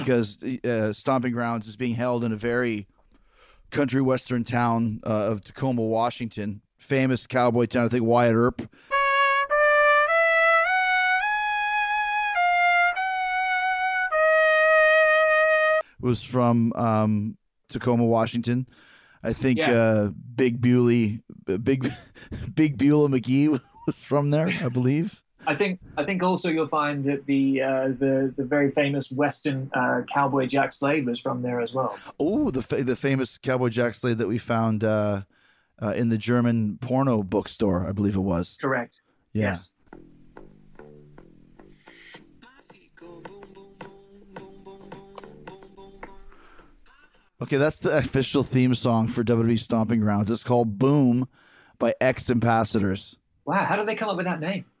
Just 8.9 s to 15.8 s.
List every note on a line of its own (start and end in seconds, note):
8.91 9.48 C#5
9.50 10.07 D5
10.07 10.65 E5
10.65 11.21 F#5
11.21 12.35 G#5
12.35 12.93 F5
12.95 14.10 F#5
14.10 15.81 D#5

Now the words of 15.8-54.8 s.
was from um, Tacoma, Washington. I think Yeah. uh, Big Bewley, Big Big Beulah McGee was from there. I believe. I think I think also you'll find that the uh, the the very famous Western uh, cowboy Jack Slade was from there as well. Oh, the fa- the famous cowboy Jack Slade that we found uh, uh, in the German porno bookstore. I believe it was. Correct. Yeah. Yes. Okay, that's the official theme song for WWE Stomping Grounds. It's called Boom by X Ambassadors. Wow. How did they come up with that name?